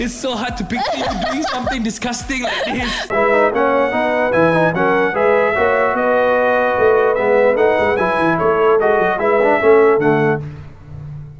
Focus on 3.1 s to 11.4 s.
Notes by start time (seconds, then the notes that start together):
3.10 G#3 E4 B4 E5
3.32 D#4
3.52 A#3 C#4 C#5 F#5
3.91 B3 D#4 B4
4.32 E3 E4 G#5
4.53 D#4
4.73 F#3 C#4 A#4 F#5
5.13 G#3 G#4 B4 E5
5.54 A#3 F#4 C#5
5.93 B3 B4 D#5
6.78 A3
7.14 G#3 B3 E5
7.55 A3 D#4 F#5
7.79 G#3
7.96 F#3 E4 G#5
8.18 E3
8.36 A3 A4 C#5
8.80 G#3 F#4 D#5
8.98 F#3
9.17 G#3 E4 B4 E5
9.42 D4
9.59 A3 C#4 A4
9.98 D3 A3 F#5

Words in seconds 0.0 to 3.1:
It's so hard to picture you doing something disgusting like this.